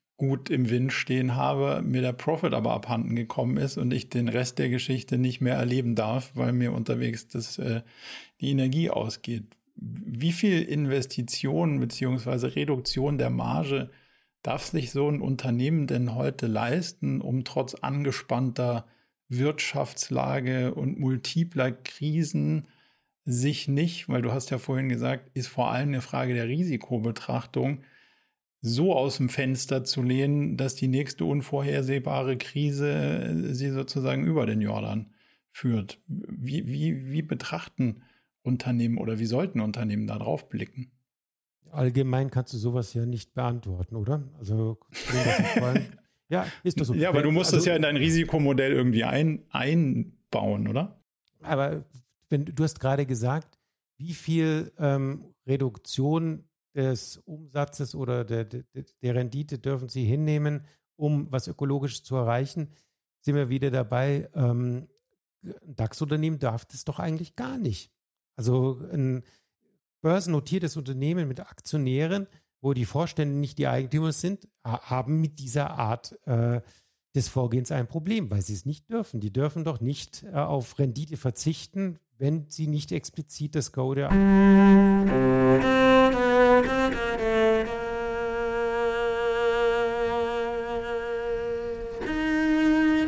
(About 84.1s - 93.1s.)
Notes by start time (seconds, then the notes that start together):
84.10 G3
85.10 C3
85.62 C4
86.12 B3
86.66 C4
86.93 A#3
87.18 A3
87.65 A#3
92.06 D#4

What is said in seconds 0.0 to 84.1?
gut im Wind stehen habe, mir der Profit aber abhanden gekommen ist und ich den Rest der Geschichte nicht mehr erleben darf, weil mir unterwegs das, äh, die Energie ausgeht. Wie viel Investitionen beziehungsweise Reduktion der Marge darf sich so ein Unternehmen denn heute leisten, um trotz angespannter Wirtschaftslage und multipler Krisen sich nicht, weil du hast ja vorhin gesagt, ist vor allem eine Frage der Risikobetrachtung, so aus dem Fenster zu lehnen, dass die nächste unvorhersehbare Krise äh, sie sozusagen über den Jordan führt. Wie, wie, wie betrachten Unternehmen oder wie sollten Unternehmen da drauf blicken? Allgemein kannst du sowas ja nicht beantworten, oder? Also, ja, ist das so. Ja, aber du musst also, das ja in dein Risikomodell irgendwie ein, einbauen, oder? Aber wenn du hast gerade gesagt, wie viel ähm, Reduktion des Umsatzes oder der, der, der Rendite dürfen Sie hinnehmen, um was ökologisch zu erreichen, sind wir wieder dabei, ähm, ein DAX-Unternehmen darf das doch eigentlich gar nicht. Also ein börsennotiertes Unternehmen mit Aktionären, wo die Vorstände nicht die Eigentümer sind, haben mit dieser Art äh, des Vorgehens ein Problem, weil sie es nicht dürfen. Die dürfen doch nicht äh, auf Rendite verzichten, wenn sie nicht explizit das Go der